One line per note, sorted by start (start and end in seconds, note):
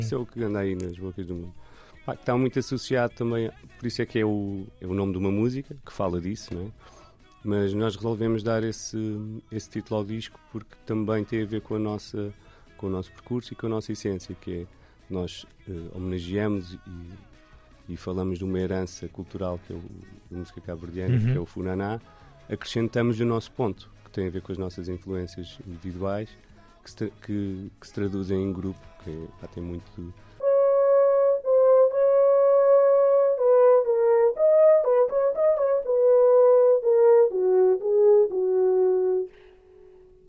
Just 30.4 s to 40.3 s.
30.40 31.38 C#5
31.44 31.90 C5
31.90 33.38 C#5
33.38 33.85 B4
33.85 34.34 A#4
34.36 34.84 D#5
34.84 35.08 B4
35.09 35.33 C#5
35.35 35.57 D#5
35.57 35.82 C#5
35.85 36.82 B4
36.82 37.30 A#4
37.30 37.79 F#4
37.80 38.29 G#4
38.30 39.28 F#4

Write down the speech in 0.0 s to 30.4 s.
Isso é o que anda aí nas bocas do mundo. Pá, está muito associado também, por isso é que é o, é o nome de uma música que fala disso, não é? Mas nós resolvemos dar esse, esse título ao disco porque também tem a ver com, a nossa, com o nosso percurso e com a nossa essência, que é nós uh, homenageamos e, e, falamos de uma herança cultural que é o, a música cabo-verdiana, uhum. que é o funaná, acrescentamos o nosso ponto, que tem a ver com as nossas influências individuais, que se, que, que se traduzem em grupo, que pá, tem muito